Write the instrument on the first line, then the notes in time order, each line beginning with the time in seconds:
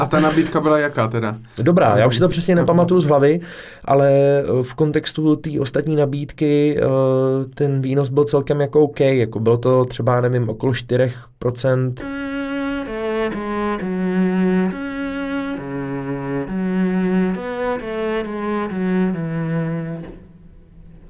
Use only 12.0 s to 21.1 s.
cello
12.00 C#4
12.86 A3
13.34 G#3
13.81 F#3
14.71 C#4
15.57 C#3
16.47 F#3
17.34 B3
17.80 A3
18.24 G#3
18.70 F#3
19.13 E3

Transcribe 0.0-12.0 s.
A ta nabídka byla jaká teda? Dobrá, já už si to přesně nepamatuju z hlavy, ale eh, v kontextu té ostatní nabídky eh, ten výnos byl celkem jako OK, jako bylo to třeba, nevím, okolo 4%